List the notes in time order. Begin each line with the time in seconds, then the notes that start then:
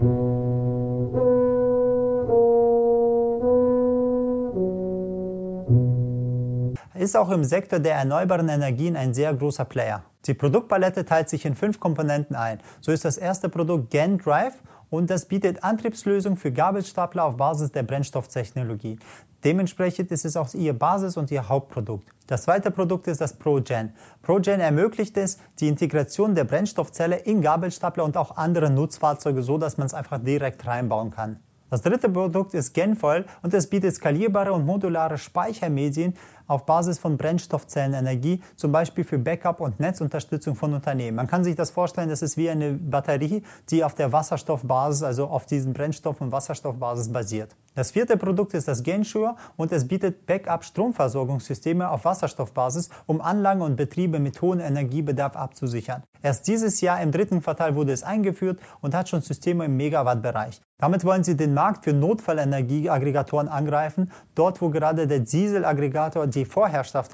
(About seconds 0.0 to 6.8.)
0.00 B2
1.13 B3
2.27 A#3
3.40 B3
4.53 F#3
5.68 B2